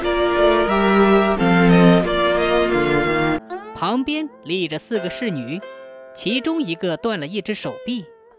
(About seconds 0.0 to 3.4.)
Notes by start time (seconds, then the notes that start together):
0.00 A#3 F4 A#4 D5
0.36 A3
0.66 G3 G4 E5
1.36 F3 C4 A4 F5
1.69 D#5
2.03 A#3 F4 D5
2.37 D#5
2.70 D3 F5
3.05 D#3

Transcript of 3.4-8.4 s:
旁边立着四个侍女，其中一个断了一只手臂。